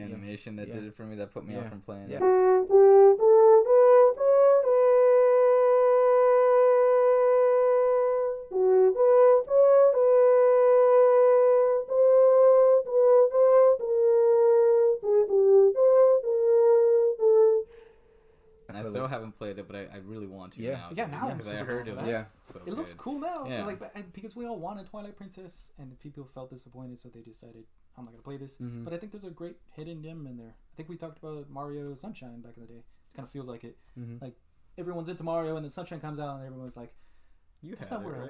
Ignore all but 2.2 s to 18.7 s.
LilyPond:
\new Staff \with { instrumentName = "horn" } { \time 4/4 \tempo 4 = 124 fis'4 g'4 a'4 b'4 | cis''4 b'2.~ | b'1~ | b'4 fis'4 b'4 cis''4 |
b'1 | c''2 b'4 c''4 | ais'2~ ais'8 gis'8 g'4 | c''4 ais'2 a'4 | }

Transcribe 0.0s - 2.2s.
animation that did it for me that put me Yeah. off from playing Yeah, it.